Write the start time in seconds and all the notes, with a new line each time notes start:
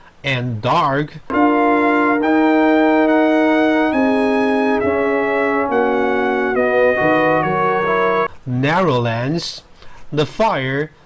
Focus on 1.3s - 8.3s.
1.30 D4 F4 A#4 F5
2.19 D#4 G5
3.08 F#5
3.92 C4 G#4 G#5
4.80 C#4 E5
5.68 A#3 F#4 F#5
6.54 B3 D#5
6.96 D#3 F#4 B4
7.42 F#3 A#4 C#5
7.85 E4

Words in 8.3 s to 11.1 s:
narrow lanes, the fire